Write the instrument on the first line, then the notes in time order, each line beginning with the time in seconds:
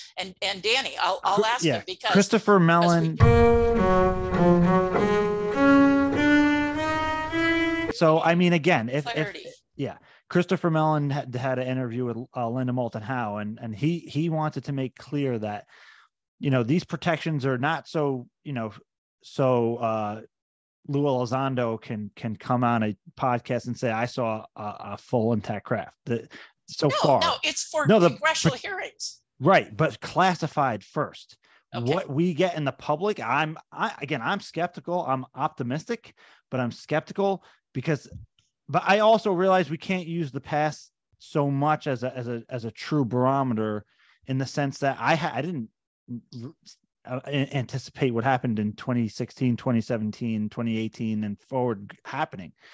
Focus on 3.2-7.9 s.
double bass
3.20 A#3
3.77 F#3
4.37 F3
4.65 F#3
4.98 G#3
5.53 C#4
6.16 D4
6.75 D#4
7.30 E4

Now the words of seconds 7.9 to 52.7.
So I mean, again, if, if yeah, Christopher Mellon had, had an interview with uh, Linda Moulton Howe, and and he he wanted to make clear that you know these protections are not so you know so uh Lou Elizondo can can come on a podcast and say I saw a, a full intact craft. The, so no far, no it's for No, the- congressional hearings right? But classified first. Okay. What we get in the public, I'm I again, I'm skeptical. I'm optimistic, but I'm skeptical because but I also realize we can't use the past so much as a as a as a true barometer in the sense that I ha- I didn't uh, anticipate what happened in 2016 2017 2018 and forward happening